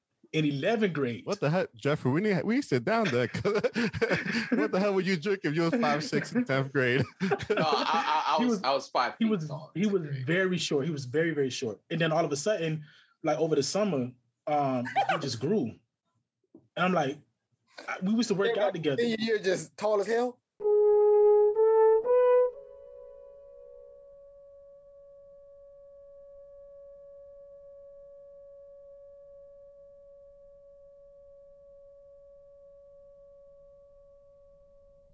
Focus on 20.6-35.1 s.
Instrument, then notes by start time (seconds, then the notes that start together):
horn
20.60 G#4
21.55 A4
22.04 B4
22.52 C#5